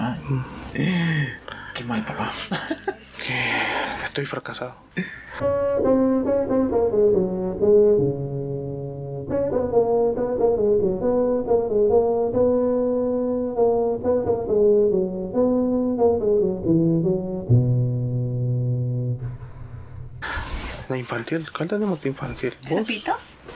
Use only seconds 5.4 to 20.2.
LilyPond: \new Staff \with { instrumentName = "tuba" } { \time 4/4 \tempo 4 = 139 cis'4 c'4 cis'8 c'8 ais8 gis8 | fis4 gis4 cis2~ | cis4 cis'8 b8 ais4 b8 ais8 | gis8 fis8 b4 ais8 gis8 ais4 |
b2. ais4 | b8 ais8 gis4 fis4 b4~ | b8 ais8 gis8 fis8 e4 fis4 | b,1 | }